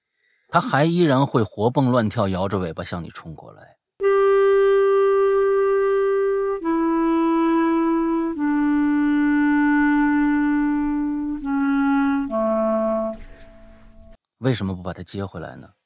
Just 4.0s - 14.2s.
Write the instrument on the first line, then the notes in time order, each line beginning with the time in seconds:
clarinet
4.00 G4
6.61 E4
8.34 D4
11.41 C#4
12.28 A3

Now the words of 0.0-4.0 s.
它还依然会活蹦乱跳，摇着尾巴向你冲过来。